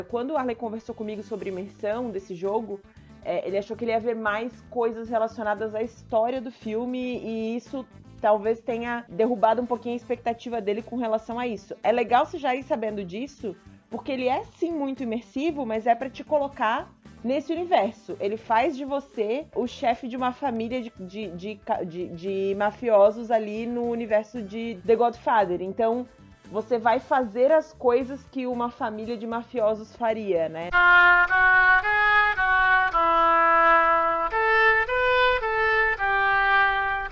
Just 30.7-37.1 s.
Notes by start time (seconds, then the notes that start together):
30.72 F4
31.29 F#4
31.82 G#4
32.36 F#4
32.91 E4
34.31 A4
34.87 B4
35.41 A4
35.98 G4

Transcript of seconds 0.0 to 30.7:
Quando o Arley conversou comigo sobre imersão desse jogo, é, ele achou que ele ia ver mais coisas relacionadas à história do filme e isso talvez tenha derrubado um pouquinho a expectativa dele com relação a isso. É legal você já ir sabendo disso, porque ele é sim muito imersivo, mas é pra te colocar nesse universo. Ele faz de você o chefe de uma família de, de, de- de mafiosos ali no universo de The Godfather. Então, você vai fazer as coisas que uma família de mafiosos faria, né?